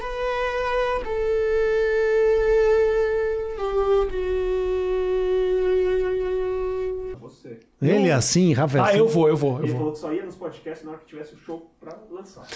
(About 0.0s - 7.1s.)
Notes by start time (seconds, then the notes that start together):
0.00 B4
1.04 A4
3.57 G4
4.10 F#4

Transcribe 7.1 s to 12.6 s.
Você. Ele é assim, Rafa é Ah, assim. eu vou, eu vou, eu Ele vou. falou que só ia nos podcasts na hora que tivesse o show pra lançar.